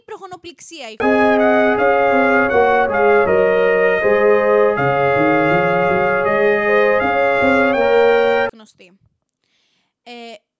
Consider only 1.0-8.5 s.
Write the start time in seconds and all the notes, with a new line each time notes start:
1.00 C4 G#4 D#5 G#5
1.39 F#5
1.77 C#4 C#5 F5
2.11 C4
2.49 A#3 F#4 F#5
2.87 G#3 G#4 F5
3.25 F#3 A#4 D#5
4.00 G#3 G#4 C5
4.76 C#3 C#5 F5
5.16 D#3
5.50 F3
5.88 F#3
6.24 G#3 D#5
6.65 C5
6.99 C#4 C#5 F5
7.41 C4
7.73 A#3 G5
7.79 A#4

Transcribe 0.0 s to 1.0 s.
η προγονοπληξία η